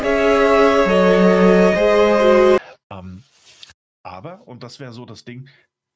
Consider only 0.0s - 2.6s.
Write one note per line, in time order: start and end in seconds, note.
0.00 0.85 C#4
0.00 0.86 G#4
0.00 1.74 C#5
0.00 0.88 E5
0.85 1.72 F#3
0.85 1.73 A4
0.85 2.58 D#5
1.74 2.58 G#3
1.74 2.18 G#4
1.74 2.58 C5
2.20 2.58 F#4